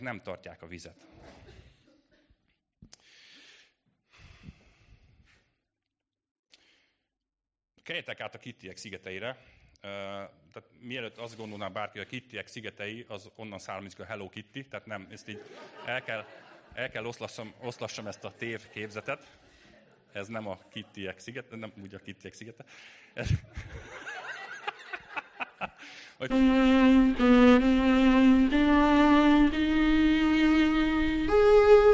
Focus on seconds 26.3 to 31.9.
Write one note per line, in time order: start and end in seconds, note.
26.30 27.15 C4
27.19 27.60 B3
27.60 28.48 C4
28.51 29.51 D4
29.52 31.28 D#4
31.28 31.94 G#4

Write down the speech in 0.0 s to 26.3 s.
nem tartják a vizet. Keljetek át a Kittiek szigeteire. Tehát mielőtt azt gondolná bárki, a Kittiek szigetei, az onnan származik a Hello Kitty, tehát nem, ezt így el kell, el kell oszlassam, oszlassam ezt a tév képzetet ez nem a Kittiek szigete, nem úgy a Kittiek szigete. Ez... Vagy